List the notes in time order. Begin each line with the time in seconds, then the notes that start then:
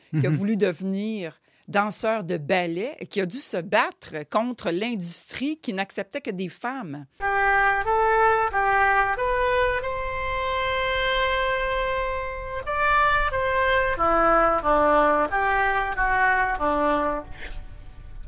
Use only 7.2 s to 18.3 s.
7.20 G4
7.84 A4
8.51 G4
9.17 B4
9.82 C5
12.66 D5
13.31 C5
13.97 E4
14.62 D4
15.30 G4
15.95 F#4
16.58 D4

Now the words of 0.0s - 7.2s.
qui a voulu devenir danseur de ballet qui a dû se battre contre l'industrie qui n'acceptait que des femmes.